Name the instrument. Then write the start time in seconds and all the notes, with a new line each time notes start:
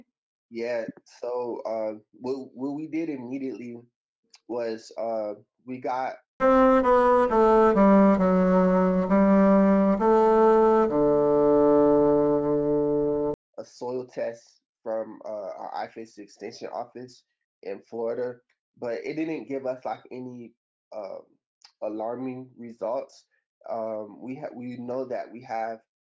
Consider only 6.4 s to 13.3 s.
bassoon
6.40 C4
6.82 B3
7.30 A3
7.74 G3
8.18 F#3
9.08 G3
9.98 A3
10.89 D3